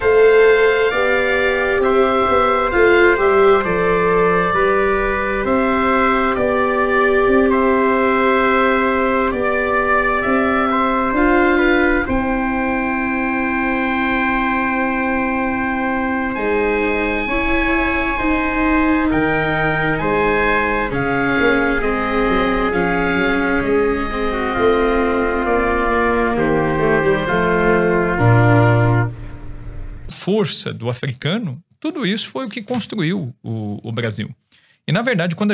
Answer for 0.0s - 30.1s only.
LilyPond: <<
  \new Staff \with { instrumentName = "oboe" } { \time 4/4 \tempo 4 = 66 f''2 e''4 f''8 e''8 | d''2 e''4 d''4~ | d''16 e''2 d''4 e''8.~ | e''16 f''4 g''2~ g''8.~ |
g''2 gis''2~ | gis''4 g''4 gis''4 f''4 | dis''4 f''4 dis''2 | d''4 c''2 ais'4 | }
  \new Staff \with { instrumentName = "trumpet" } { \time 4/4 c''4 d''4 c''2~ | c''4 b'4 c''4 d''4~ | d''16 c''2 d''4. c''16~ | c''8. b'8 c''2~ c''8.~ |
c''2. cis''4 | c''4 ais'4 c''4 gis'4~ | gis'2~ gis'8. fis'16 f'4~ | f'4 g'4 f'2 | }
  \new Staff \with { instrumentName = "viola" } { \time 4/4 a'4 g'2 f'8 g'8 | a'4 g'2.~ | g'1~ | g'16 f'4 e'2~ e'8.~ |
e'2 dis'4 e'4 | dis'2. cis'4 | c'4 cis'4. c'4.~ | c'8 ais4 a16 g16 a4 d'4 | }
  \new Staff \with { instrumentName = "tuba" } { \time 4/4 a4 b4 c'8 b8 a8 g8 | f4 g4 c'4 b4 | c'2~ c'16 b4 c'8.~ | c'16 d'4 c'2~ c'8.~ |
c'2 gis4 cis'4 | dis'4 dis4 gis4 cis8 ais8 | gis8 fis8 f8 fis8 gis4 a4 | ais4 dis4 f4 ais,4 | }
>>